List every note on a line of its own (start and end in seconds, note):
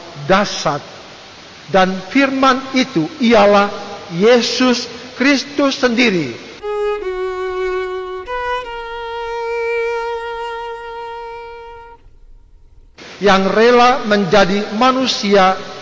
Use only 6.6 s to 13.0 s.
6.60 7.01 G#4
7.01 8.25 F#4
8.26 8.64 B4
8.64 11.95 A#4